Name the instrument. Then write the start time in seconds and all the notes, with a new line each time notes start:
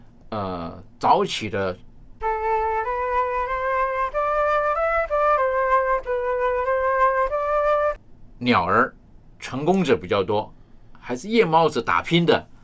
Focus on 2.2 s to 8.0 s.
flute
2.21 A4
2.84 B4
3.46 C5
4.13 D5
4.75 E5
5.09 D5
5.37 C5
6.05 B4
6.65 C5
7.29 D5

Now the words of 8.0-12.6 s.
鸟儿成功者比较多，还是夜猫子打拼的